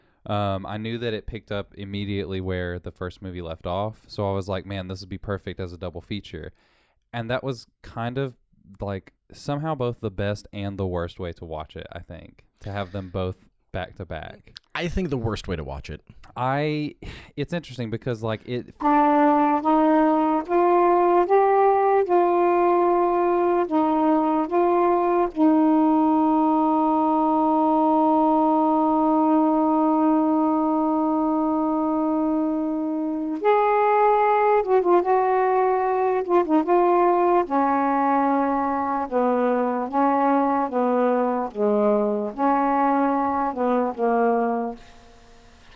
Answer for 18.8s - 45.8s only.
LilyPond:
\new Staff \with { instrumentName = "saxophone" } { \time 4/4 \tempo 4 = 74 d'4 dis'4 f'4 g'4 | f'2 dis'4 f'4 | dis'1~ | dis'1~ |
dis'2 gis'4. fis'16 f'16 | fis'4. f'16 dis'16 f'4 cis'4~ | cis'4 b4 cis'4 b4 | gis4 cis'4. b8 ais4 | }